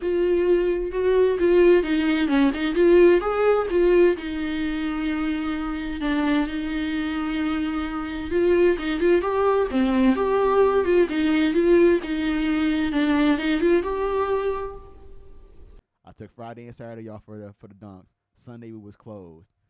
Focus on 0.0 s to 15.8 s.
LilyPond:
\new Staff \with { instrumentName = "viola" } { \time 4/4 \tempo 4 = 130 f'2 fis'4 f'4 | dis'4 cis'8 dis'8 f'4 gis'4 | f'4 dis'2.~ | dis'4 d'4 dis'2~ |
dis'2 f'4 dis'8 f'8 | g'4 c'4 g'4. f'8 | dis'4 f'4 dis'2 | d'4 dis'8 f'8 g'2 | }